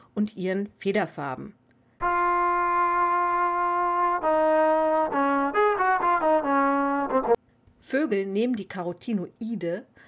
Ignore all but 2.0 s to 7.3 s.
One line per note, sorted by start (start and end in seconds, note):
2.01 4.22 F4
4.22 5.11 D#4
5.12 5.54 C#4
5.54 5.76 G#4
5.78 6.00 F#4
6.01 6.21 F4
6.21 6.43 D#4
6.43 7.09 C#4
7.10 7.21 C4
7.27 7.35 A#3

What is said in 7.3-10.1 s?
Vögel nehmen die Carotinoide